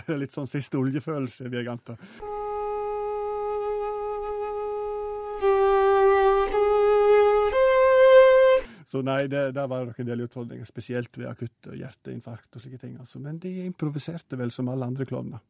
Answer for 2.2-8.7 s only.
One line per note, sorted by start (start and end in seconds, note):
2.20 5.40 G#4
5.40 6.47 G4
6.52 7.52 G#4
7.52 8.59 C5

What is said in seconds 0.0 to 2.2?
det er litt sånn siste oljefølelse, vil jeg anta.